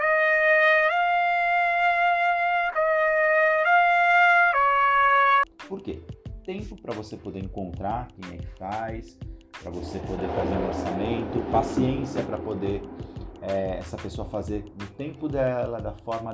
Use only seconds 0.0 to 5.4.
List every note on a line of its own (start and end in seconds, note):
0.00 0.89 D#5
0.89 2.71 F5
2.74 3.64 D#5
3.64 4.53 F5
4.53 5.43 C#5